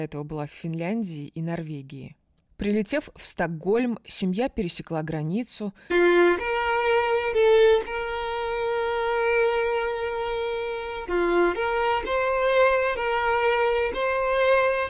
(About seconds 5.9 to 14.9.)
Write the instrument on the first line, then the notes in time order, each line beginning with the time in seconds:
violin
5.90 F4
6.39 A#4
7.33 A4
7.86 A#4
11.07 F4
11.55 A#4
12.05 C5
12.96 A#4
13.94 C5